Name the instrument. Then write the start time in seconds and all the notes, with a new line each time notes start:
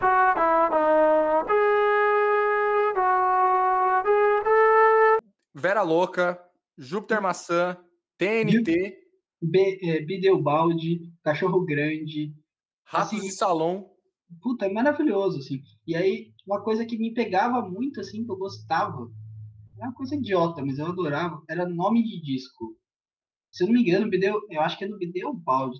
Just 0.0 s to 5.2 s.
trombone
0.01 F#4
0.36 E4
0.71 D#4
1.48 G#4
2.95 F#4
4.04 G#4
4.44 A4